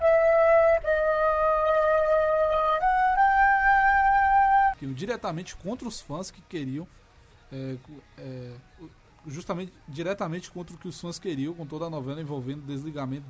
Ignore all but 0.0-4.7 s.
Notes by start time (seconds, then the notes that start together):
0.00 E5
0.83 D#5
2.80 F#5
3.15 G5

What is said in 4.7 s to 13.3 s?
que iam diretamente contra os fãs que queriam. é, é, justamente diretamente contra o que os fãs queriam, com toda a novela envolvendo o desligamento